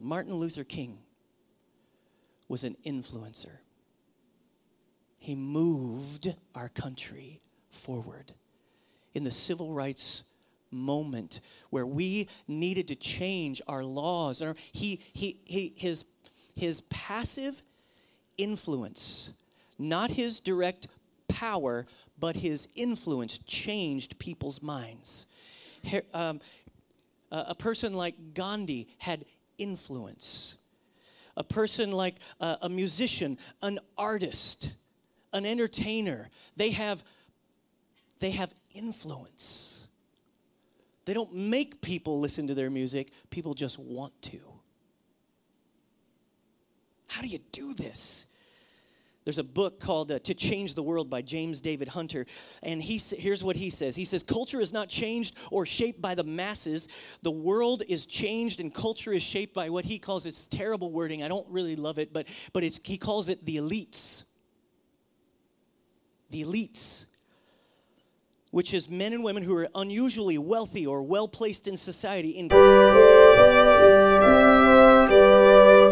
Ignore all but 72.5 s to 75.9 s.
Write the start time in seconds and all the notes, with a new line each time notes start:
72.50 G3 G4 B4 D5
72.92 A3 C5
73.36 B3 D5
73.79 G3
74.21 C4 E5
74.64 C5
75.08 G3 B4 D5